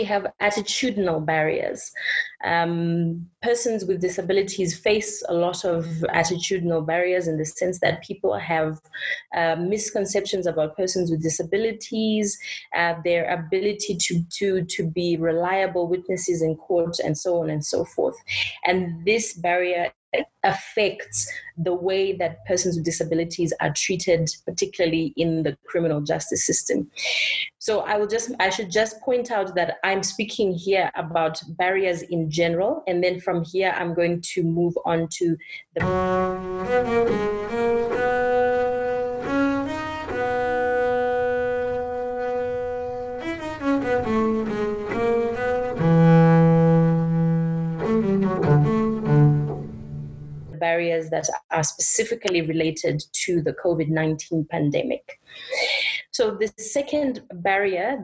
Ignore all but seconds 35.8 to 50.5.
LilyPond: \new Staff \with { instrumentName = "double bass" } { \time 4/4 \tempo 4 = 140 fis2 b8 ais8 gis4 | ais4 b2. | cis'4 dis'4 b2~ | b1~ |
b4~ b16 e'8 dis'8 cis'8 b8 a8.~ | a16 gis4 ais4 b4 e8.~ | e1 | a8 g8 fis8 d8 a4 d4 | }